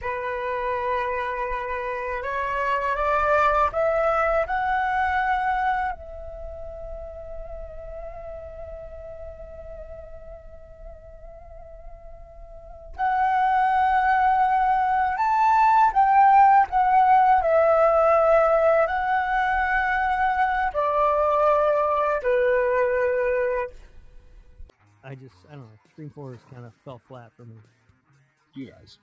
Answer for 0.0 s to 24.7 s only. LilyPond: \new Staff \with { instrumentName = "flute" } { \time 4/4 \tempo 4 = 81 b'2. cis''4 | d''4 e''4 fis''2 | e''1~ | e''1~ |
e''4. fis''2~ fis''8~ | fis''8 a''4 g''4 fis''4 e''8~ | e''4. fis''2~ fis''8 | d''2 b'2 | }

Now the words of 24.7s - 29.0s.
I just I don't know Scream Four has kind of fell flat for me. You guys